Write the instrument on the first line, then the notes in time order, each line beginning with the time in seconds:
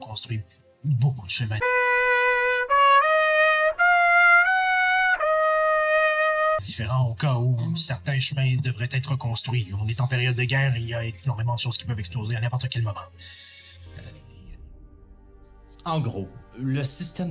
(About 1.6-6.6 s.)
trumpet
1.60 B4
2.68 C#5
3.00 D#5
3.78 F5
4.44 F#5
5.19 D#5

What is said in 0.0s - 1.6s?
construit beaucoup de chemins